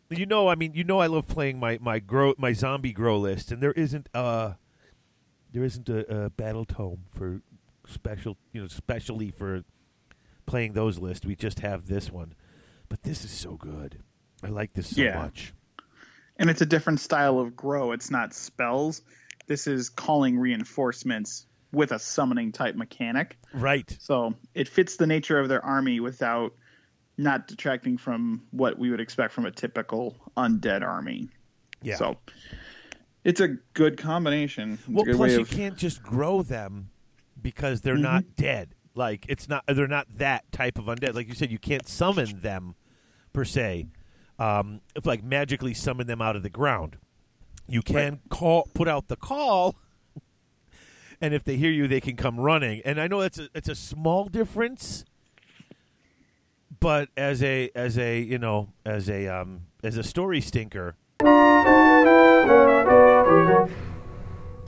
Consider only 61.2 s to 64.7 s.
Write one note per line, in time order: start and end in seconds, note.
61.20 61.61 D4
61.20 61.64 F4
61.20 61.63 D5
61.20 61.65 A#5
61.63 62.03 D#4
61.63 62.02 F#4
61.63 61.84 C5
61.63 62.05 A5
61.86 62.46 B4
62.02 62.43 E4
62.02 62.44 E4
62.02 62.46 G5
62.45 62.87 A#3
62.45 62.85 C#4
62.45 62.83 C#5
62.45 62.66 F#5
62.67 62.87 E5
62.83 63.26 B3
62.83 63.26 F#4
62.83 63.45 B4
62.83 63.23 D5
63.23 63.47 E3
63.23 63.47 G4
63.23 63.64 C#5
63.47 63.67 F#3
63.47 63.67 F#4
63.47 63.67 A#4